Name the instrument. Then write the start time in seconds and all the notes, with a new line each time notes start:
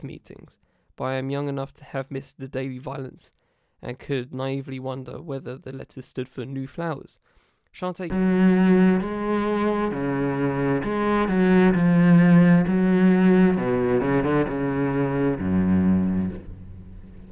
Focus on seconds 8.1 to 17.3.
cello
8.10 F#3
9.00 G#3
9.91 C#3
10.83 G#3
11.28 F#3
11.74 F3
12.67 F#3
13.57 B2
14.00 C#3
14.23 D3
14.48 C#3
15.39 F#2